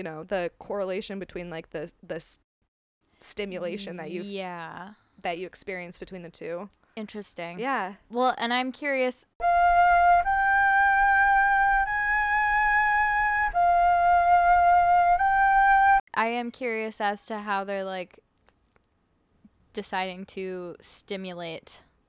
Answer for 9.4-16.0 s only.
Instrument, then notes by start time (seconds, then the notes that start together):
flute
9.40 F5
10.24 G5
11.85 G#5
13.53 F5
15.17 G5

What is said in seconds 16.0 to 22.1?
I am curious as to how they're like deciding to stimulate